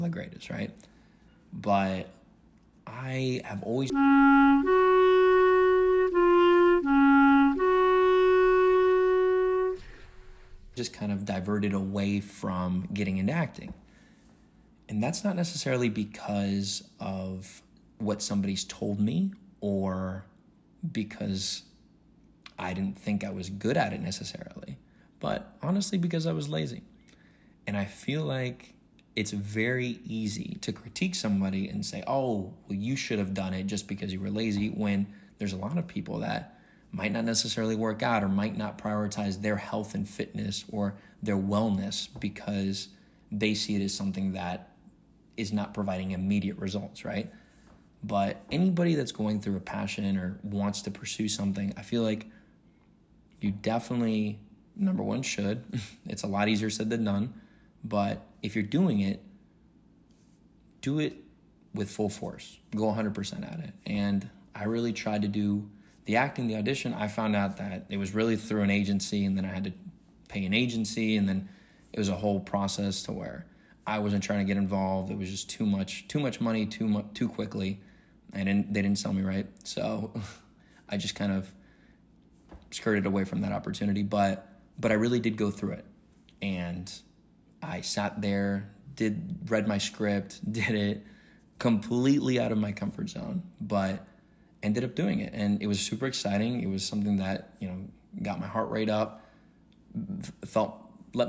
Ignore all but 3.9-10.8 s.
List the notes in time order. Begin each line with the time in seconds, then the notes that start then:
3.90 C#4
4.63 F#4
6.11 F4
6.81 C#4
7.56 F#4